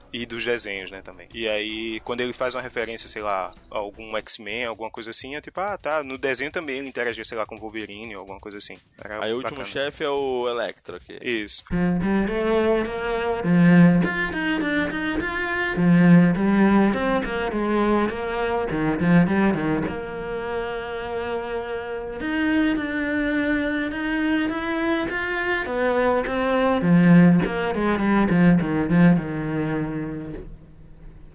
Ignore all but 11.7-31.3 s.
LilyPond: \new Staff \with { instrumentName = "cello" } { \time 4/4 \tempo 4 = 103 f8 g8 a4 ais4 f4 | f'8 dis'8 d'8 dis'8 f'4 f4 | g4 c'8 ais8 gis4 ais4 | dis8 f8 g8 dis8 ais2~ |
ais2 dis'4 d'4~ | d'4 dis'4 e'4 f'4 | b4 c'4 f4 ais8 gis8 | g8 f8 dis8 f8 dis2 | }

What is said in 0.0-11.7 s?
E dos desenhos, né, também. E aí quando ele faz uma referência, sei lá, a algum X-Men, alguma coisa assim, é tipo, ah, tá, no desenho também ele interagia, sei lá, com o Wolverine ou alguma coisa assim. Era Aí o último chefe é o Electro aqui. Isso.